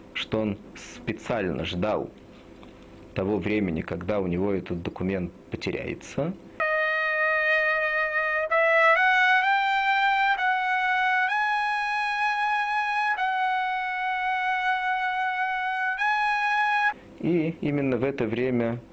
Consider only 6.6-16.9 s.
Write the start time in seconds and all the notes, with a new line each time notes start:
6.60 D#5
8.50 E5
8.96 F#5
9.42 G5
10.37 F#5
11.28 G#5
13.17 F#5
15.97 G#5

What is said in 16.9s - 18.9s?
и именно в это время,